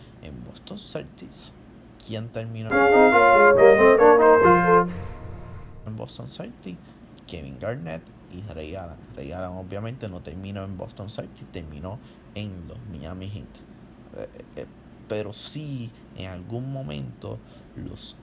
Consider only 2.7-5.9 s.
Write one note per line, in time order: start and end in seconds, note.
2.70 2.91 C#4
2.70 2.93 C#4
2.70 3.13 G#4
2.70 3.56 F5
2.91 3.12 C4
2.91 3.12 D#4
3.12 3.34 A#3
3.12 3.55 F4
3.12 3.77 C#5
3.34 3.55 G#3
3.56 3.77 G3
3.56 3.77 A#3
3.56 3.98 D#5
3.77 3.98 A3
3.77 3.98 C4
3.77 3.97 C5
3.97 4.41 A#3
3.97 4.18 D4
3.97 4.62 A#4
3.97 4.19 C#5
4.18 4.39 D#4
4.18 4.85 C5
4.43 4.86 F3
4.43 4.86 F4
4.64 4.85 A4